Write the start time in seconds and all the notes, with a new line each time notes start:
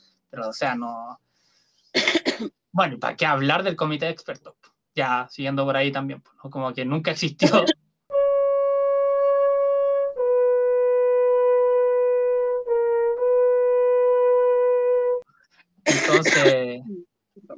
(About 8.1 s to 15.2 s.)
8.10 C#5
10.16 B4
12.66 A#4
13.17 B4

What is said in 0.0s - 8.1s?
pero, o sea, no. Bueno, ¿para qué hablar del comité de expertos? Ya siguiendo por ahí también, ¿no? como que nunca existió.